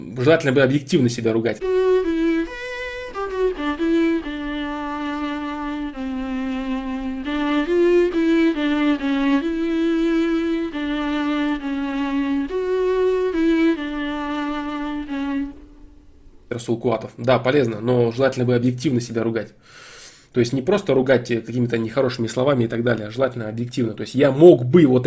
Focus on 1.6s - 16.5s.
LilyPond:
\new Staff \with { instrumentName = "viola" } { \time 4/4 \tempo 4 = 138 fis'4 e'4 b'4. g'8 | fis'8 d'8 e'4 d'2~ | d'2 c'2~ | c'4 d'4 f'4 e'4 |
d'4 cis'4 e'2~ | e'4 d'2 cis'4~ | cis'4 fis'2 e'4 | d'2. cis'4 | }